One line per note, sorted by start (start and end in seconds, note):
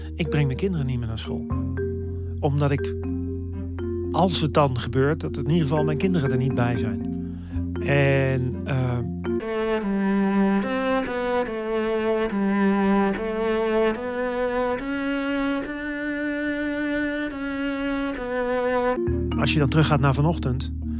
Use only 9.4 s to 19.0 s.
9.40 9.81 A3
9.81 10.62 G3
10.62 11.04 C4
11.06 11.46 B3
11.46 12.29 A3
12.30 13.13 G3
13.17 13.95 A3
13.95 14.78 B3
14.79 15.62 C#4
15.65 17.31 D4
17.31 18.14 C#4
18.17 18.96 B3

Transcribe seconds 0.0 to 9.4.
Ik breng mijn kinderen niet meer naar school. Omdat ik, als het dan gebeurt, dat in ieder geval mijn kinderen er niet bij zijn. En uh,